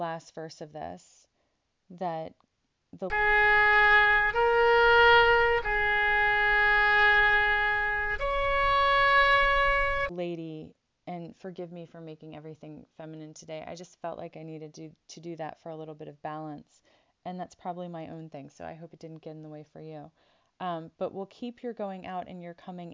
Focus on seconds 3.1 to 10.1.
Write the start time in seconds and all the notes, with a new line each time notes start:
3.10 G#4
4.33 A#4
5.63 G#4
8.19 C#5